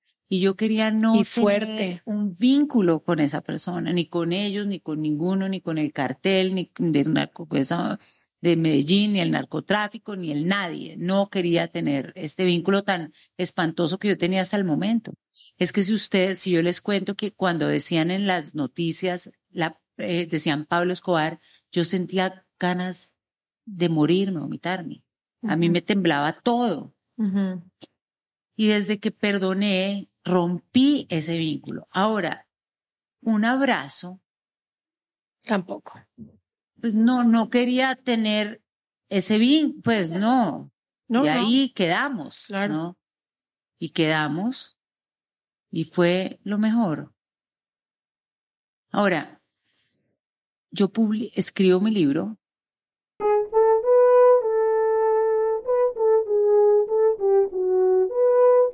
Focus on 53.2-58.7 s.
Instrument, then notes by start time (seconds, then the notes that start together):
horn
53.20 G#4
53.52 A4
53.83 B4
54.41 A4
55.64 B4
55.96 A4
56.26 G#4
56.87 A4
57.18 G4
57.52 F#4
58.09 B4